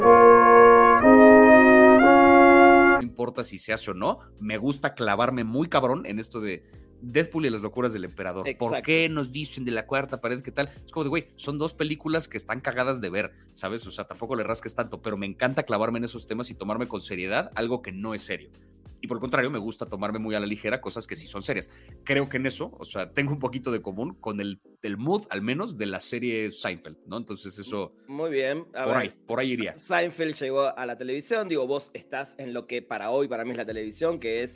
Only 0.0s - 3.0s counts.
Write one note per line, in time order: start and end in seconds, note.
0.00 1.02 A#3
0.00 1.02 F4
0.00 1.00 A#4
0.00 1.00 C#5
1.00 2.01 C4
1.00 2.02 D#4
1.00 1.51 G#4
1.00 1.98 D#5
1.52 1.99 F#4
1.98 3.01 C#4
1.98 2.99 F4
1.98 2.98 F5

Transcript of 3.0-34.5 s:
importa si se hace o no. Me gusta clavarme muy cabrón en esto de Deadpool y las locuras del emperador. ¿Por qué nos dicen de la cuarta pared qué tal? Es como de, güey, son dos películas que están cagadas de ver, ¿sabes? O sea, tampoco le rasques tanto, pero me encanta clavarme en esos temas y tomarme con seriedad algo que no es serio. Y por el contrario, me gusta tomarme muy a la ligera cosas que sí son serias. Creo que en eso, o sea, tengo un poquito de común con el, el mood, al menos, de la serie Seinfeld, ¿no? Entonces eso, Muy bien. A por ver, ahí, por ahí iría. Seinfeld llegó a la televisión. Digo, vos estás en lo que para hoy, para mí es la televisión, que es